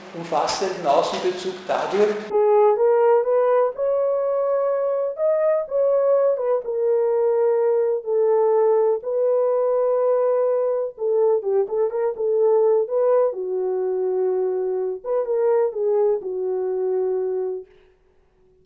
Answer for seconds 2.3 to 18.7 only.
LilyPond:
\new Staff \with { instrumentName = "horn" } { \time 4/4 \tempo 4 = 125 gis'4 ais'4 b'4 cis''4~ | cis''2 dis''4 cis''4~ | cis''8 b'8 ais'2. | a'2 b'2~ |
b'2 a'4 g'8 a'8 | ais'8 a'4. b'4 fis'4~ | fis'2~ fis'8 b'8 ais'4 | gis'4 fis'2. | }